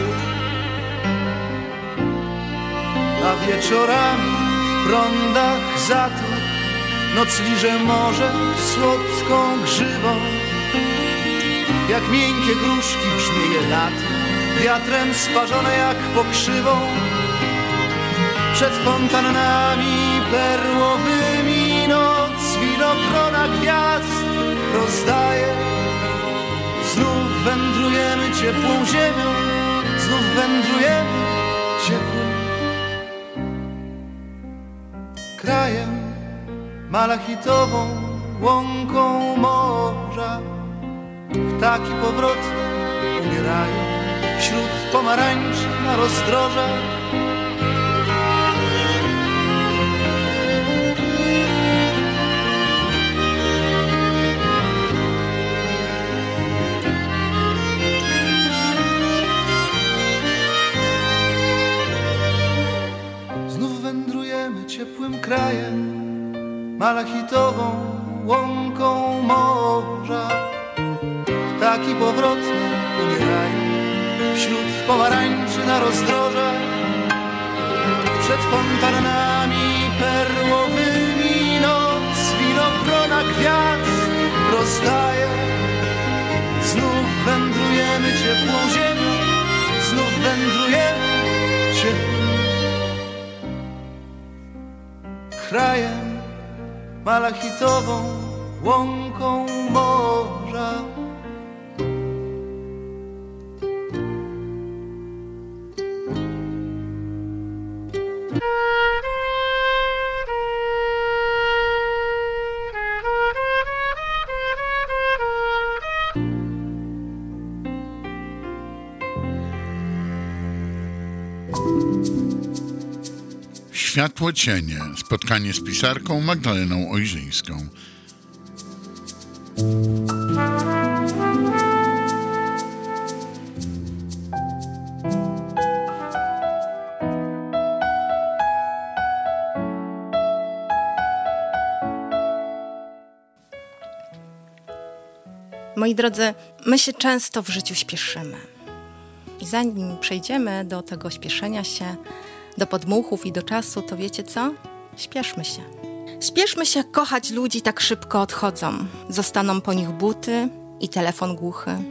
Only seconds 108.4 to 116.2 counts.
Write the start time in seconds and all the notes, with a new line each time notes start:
108.40 A#4
109.02 C5
110.27 A#4
112.73 G#4
113.03 A#4
113.34 C5
113.65 C#5
113.95 D#5
114.27 C5
114.56 C#5
114.88 C5
115.18 A#4
115.81 D#5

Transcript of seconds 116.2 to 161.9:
Światło cienie. Spotkanie z pisarką Magdaleną Ojrzyńską. Moi drodzy, my się często w życiu śpieszymy. I zanim przejdziemy do tego śpieszenia się, do podmuchów i do czasu, to wiecie co? Śpieszmy się. Śpieszmy się kochać ludzi tak szybko odchodzą. Zostaną po nich buty i telefon głuchy.